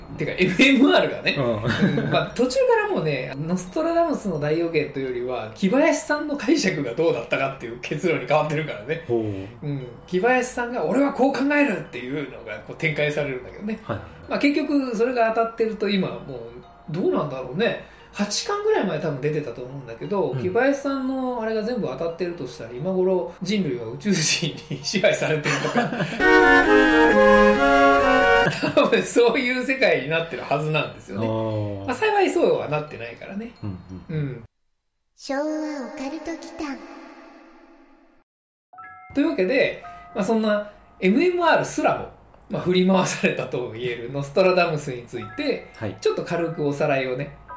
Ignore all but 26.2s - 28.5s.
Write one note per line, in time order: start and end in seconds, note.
26.20 26.42 D#4
26.20 26.43 F#4
26.20 26.63 A#4
26.20 26.65 F#5
26.42 26.65 C#4
26.42 26.63 F4
26.63 26.88 C4
26.63 27.09 D#4
26.63 26.86 G#4
26.63 27.56 G#5
26.88 27.11 A#3
26.88 27.12 A#4
27.11 27.55 G#3
27.11 28.02 G#4
27.11 27.56 C5
27.55 28.00 C#4
27.55 28.46 C#5
27.55 28.02 F5
28.00 28.23 C4
28.00 28.46 A#4
28.00 28.46 F#5
28.24 28.46 A#3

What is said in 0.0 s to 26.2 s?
っていうか FMR がね、うん。うん。まあ、途中からもうね、ノストラダムスの大予言というよりは、木林さんの解釈がどうだったかっていう結論に変わってるからね。う。ん。木林さんが、俺はこう考えるっていうのがこう展開されるんだけどね。はい。まあ結局、それが当たってると今、もう、どうなんだろうね。8巻ぐらいまで多分出てたと思うんだけど、うん木林さんのあれが全部当たってるとしたら、今頃人類は宇宙人に支配されてるとか、